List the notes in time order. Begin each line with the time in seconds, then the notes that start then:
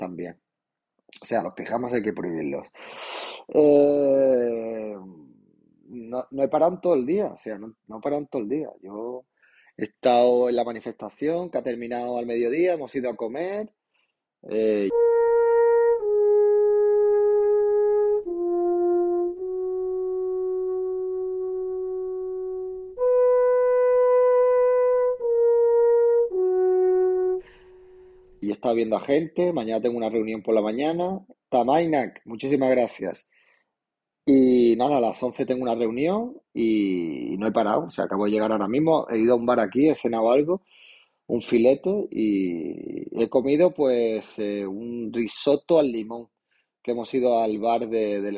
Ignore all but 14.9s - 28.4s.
14.90 A#4
15.99 G#4
18.25 F4
19.36 F#4
22.97 B4
25.20 A#4
26.30 F#4